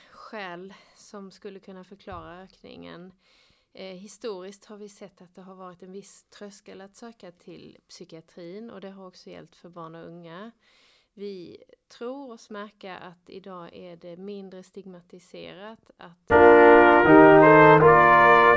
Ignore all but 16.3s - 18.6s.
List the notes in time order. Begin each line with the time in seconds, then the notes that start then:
16.30 A#3 D4 F4 A#4
17.04 D#3 D#4 G4
17.41 A4 C5
17.80 A#3 F4 A#4
17.86 D5